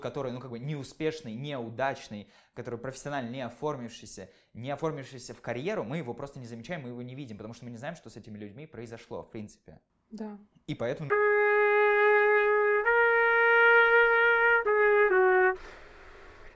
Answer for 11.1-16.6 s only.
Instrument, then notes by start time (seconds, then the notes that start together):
trumpet
11.10 G#4
12.84 A#4
14.65 G#4
15.10 F#4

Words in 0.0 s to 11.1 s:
который, ну, как бы неуспешный, неудачный, который профессионально не оформившийся, не оформившийся в карьеру, мы его просто не замечаем, мы его не видим, потому что мы не знаем, что с этими людьми произошло, в принципе. Да. И поэтому,